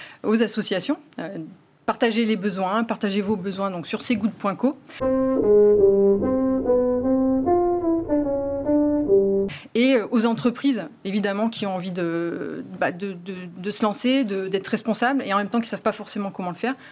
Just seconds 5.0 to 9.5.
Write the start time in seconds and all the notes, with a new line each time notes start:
5.00 C4
5.41 G#3
5.78 G3
6.22 C4
6.65 B3
7.02 C4
7.46 F4
7.82 E4
8.08 D4
8.23 C#4
8.64 D4
9.07 G3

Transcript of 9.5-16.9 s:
et euh, aux entreprises évidemment qui ont envie de, bah, se lancer, d'être responsables et en même temps qui ne savent pas forcément comment le faire.